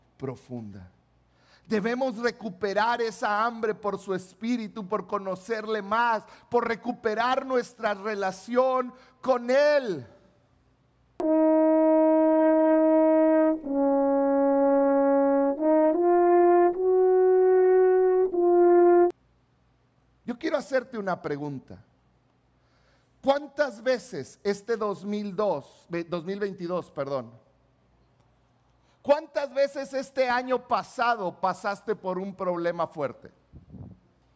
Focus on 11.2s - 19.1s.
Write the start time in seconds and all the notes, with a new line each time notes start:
11.20 D#4
13.63 C#4
15.57 D#4
15.93 F4
16.73 F#4
18.32 F4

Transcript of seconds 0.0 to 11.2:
profunda. Debemos recuperar esa hambre por su espíritu, por conocerle más, por recuperar nuestra relación con Él.